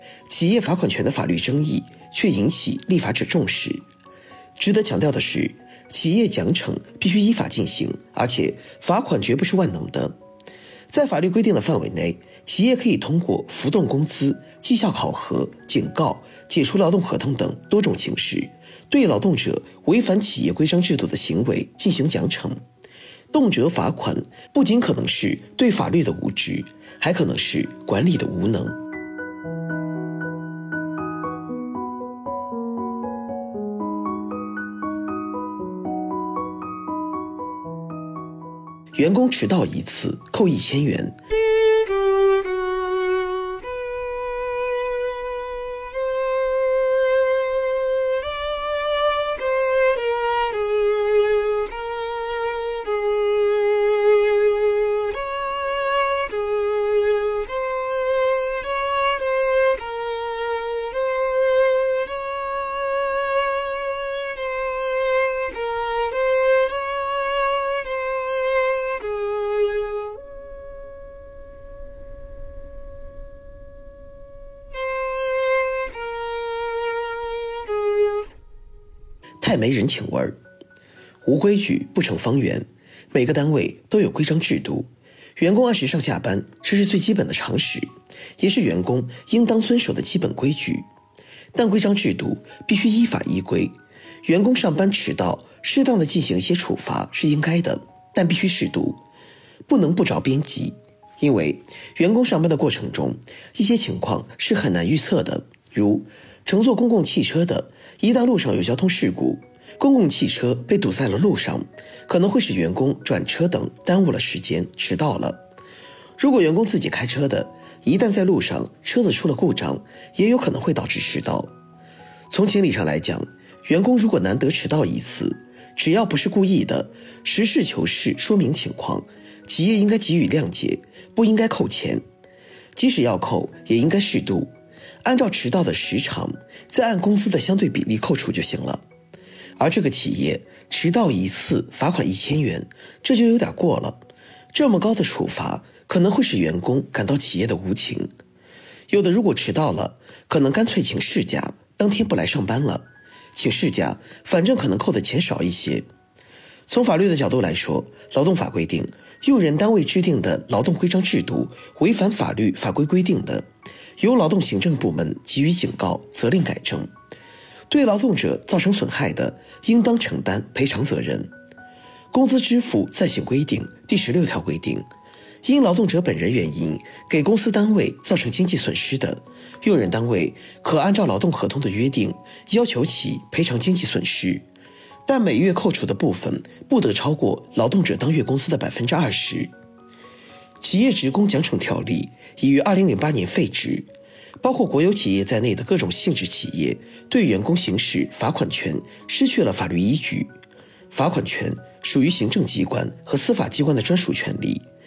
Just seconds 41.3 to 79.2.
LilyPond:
\new Staff \with { instrumentName = "violin" } { \time 4/4 \tempo 4 = 52 a'8 g'8 fis'4 b'2 | c''2 d''4 c''8 ais'8 | gis'4 ais'4 gis'2 | cis''4 gis'4 c''4 cis''8 c''8 |
ais'4 c''4 cis''2 | c''4 ais'8 c''8 cis''4 c''4 | gis'4 cis''2.~ | cis''4 c''4 ais'4. gis'8 | }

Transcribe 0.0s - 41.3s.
企业罚款权的法律争议却引起立法者重视。值得强调的是，企业奖惩必须依法进行，而且罚款绝不是万能的。在法律规定的范围内，企业可以通过浮动工资、绩效考核、警告、解除劳动合同等多种形式，对劳动者违反企业规章制度的行为进行奖惩。动辄罚款，不仅可能是对法律的无知，还可能是管理的无能。员工迟到一次扣一千元，